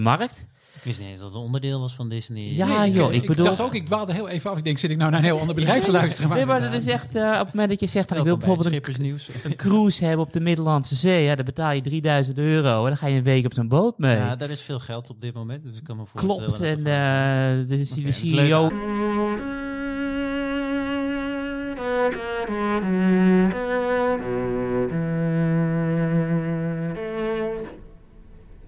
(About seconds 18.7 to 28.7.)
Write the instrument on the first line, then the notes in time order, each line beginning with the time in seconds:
cello
18.70 G#3
19.38 C#4
21.77 B3
22.14 A#3
22.47 G#3
22.82 F#3
23.52 B3
24.19 B2
24.90 E3
26.94 A3